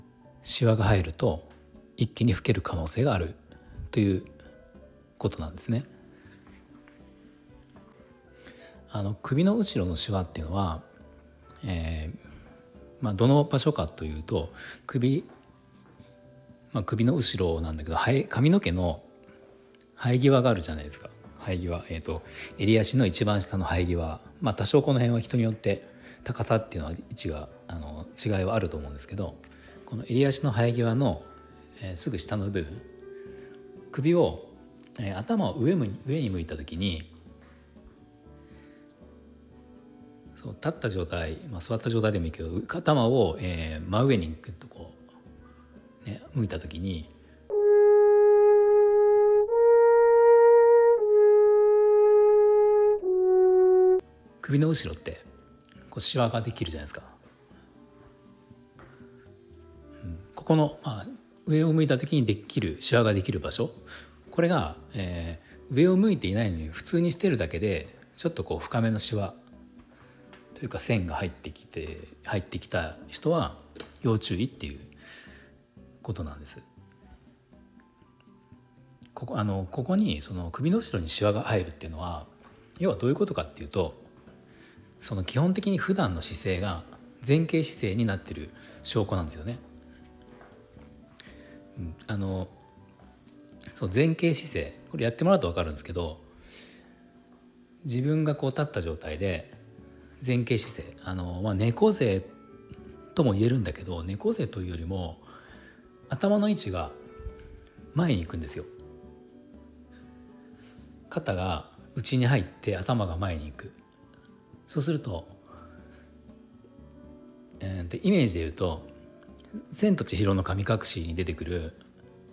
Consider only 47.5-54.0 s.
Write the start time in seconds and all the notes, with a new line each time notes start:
47.50 G#4
49.47 A#4
50.97 G#4
53.02 F#4